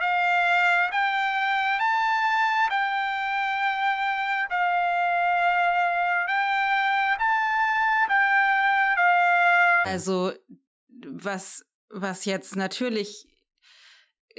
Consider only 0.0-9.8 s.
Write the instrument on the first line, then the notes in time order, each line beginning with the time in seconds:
trumpet
0.00 F5
0.91 G5
1.79 A5
2.69 G5
4.49 F5
6.27 G5
7.18 A5
8.08 G5
8.96 F5